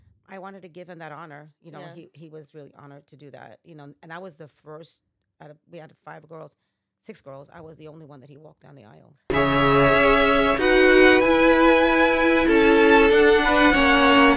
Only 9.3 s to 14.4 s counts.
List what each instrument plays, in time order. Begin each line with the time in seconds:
9.30 cello C#3, viola G#4, violin C#5 E5
9.93 cello C#4
10.57 cello D#4, viola F#4, violin B4 F#5
11.20 cello E4, viola E4, violin G#5
12.47 cello C#4, violin A4 A5
13.10 viola D4, cello D4, violin F#5
13.44 violin B4
13.72 cello A#3, viola C#4, violin C#5